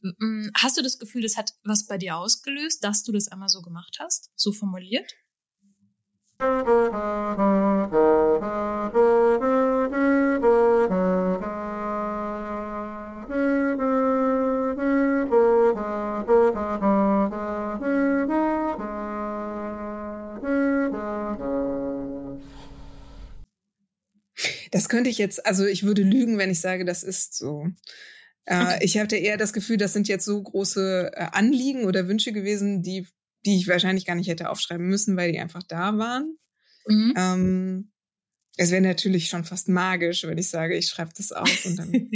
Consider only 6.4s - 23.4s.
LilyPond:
\new Staff \with { instrumentName = "bassoon" } { \time 4/4 \tempo 4 = 120 c'8 ais8 gis4 g4 dis4 | gis4 ais4 c'4 cis'4 | ais4 fis4 gis2~ | gis4.~ gis16 cis'4 c'4~ c'16~ |
c'8. cis'4 ais4 gis4 ais16~ | ais16 gis8 g4 gis4 cis'4 dis'16~ | dis'8. gis2.~ gis16 | cis'4 gis4 cis2 | }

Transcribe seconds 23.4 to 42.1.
Das könnte ich jetzt, also ich würde lügen, wenn ich sage, das ist so. Äh, okay. Ich hatte eher das Gefühl, das sind jetzt so große äh, Anliegen oder Wünsche gewesen, die, die ich wahrscheinlich gar nicht hätte aufschreiben müssen, weil die einfach da waren. Mhm. Ähm, es wäre natürlich schon fast magisch, wenn ich sage, ich schreibe das auf und dann,